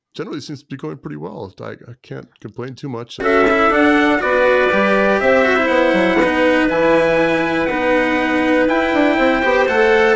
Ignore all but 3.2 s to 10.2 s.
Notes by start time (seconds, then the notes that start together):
3.20 C#4 F#4 A4 E5
3.50 E4
3.69 D4 F#5
4.19 B3 F#4 B4 D5
4.72 G3 G4
5.20 C4 C5 E5
5.45 F#4
5.56 E4
5.67 B3 F#5
5.93 F#3
6.16 B3 B4
6.23 D#4
6.69 E3 E4 G#5
7.66 B3 D#4 F#5
8.67 E4 G5
8.93 D4
9.17 C4 C5
9.42 B3 G4
9.67 A3 A4 F#5